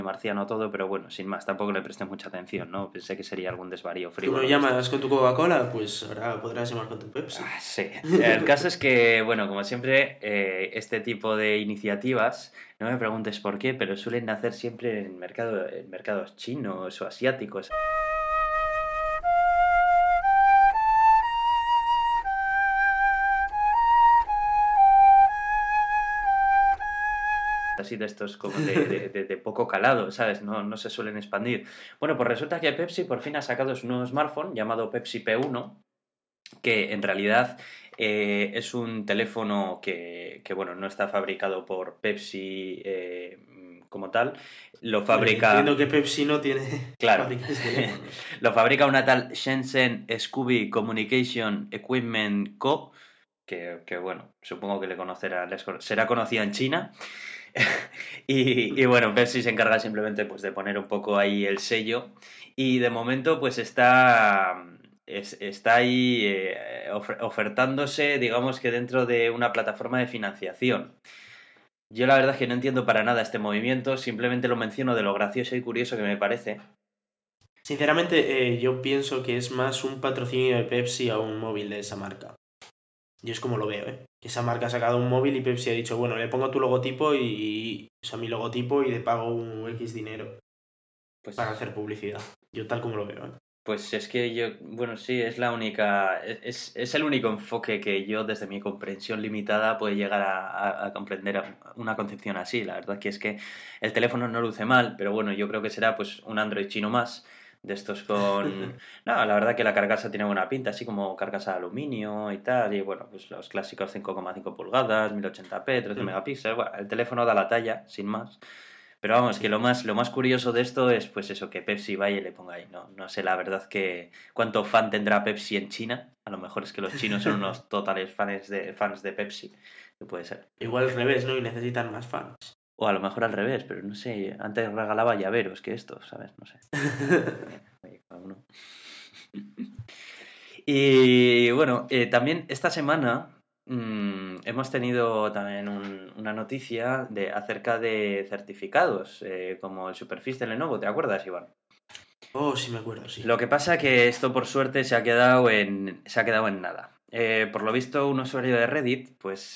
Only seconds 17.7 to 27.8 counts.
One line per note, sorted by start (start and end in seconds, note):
17.70 19.21 D#5
19.22 20.21 F5
20.21 20.72 G5
20.72 21.22 A5
21.22 22.22 A#5
22.23 23.49 G5
23.50 23.73 G#5
23.73 24.23 A#5
24.26 24.76 G#5
24.76 25.27 G5
25.27 26.25 G#5
26.25 26.75 G5
26.79 27.78 G#5